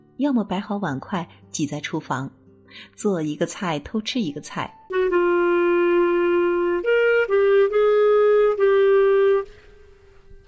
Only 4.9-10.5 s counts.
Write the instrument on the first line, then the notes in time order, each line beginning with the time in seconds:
clarinet
4.90 F#4
5.09 F4
6.83 A#4
7.28 G4
7.69 G#4
8.57 G4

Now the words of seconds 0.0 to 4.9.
要么摆好碗筷挤在厨房，做一个菜偷吃一个菜，